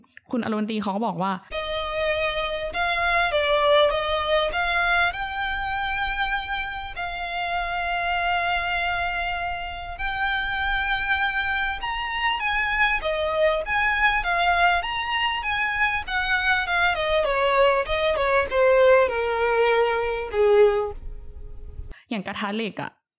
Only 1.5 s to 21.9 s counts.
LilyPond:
\new Staff \with { instrumentName = "violin" } { \time 4/4 \tempo 4 = 99 dis''2 f''4 d''4 | dis''4 f''4 g''2~ | g''4 f''2.~ | f''2 g''2~ |
g''4 ais''4 gis''4 dis''4 | gis''4 f''4 ais''4 gis''4 | fis''4 f''8 dis''8 cis''4 dis''8 cis''8 | c''4 ais'2 gis'4 | }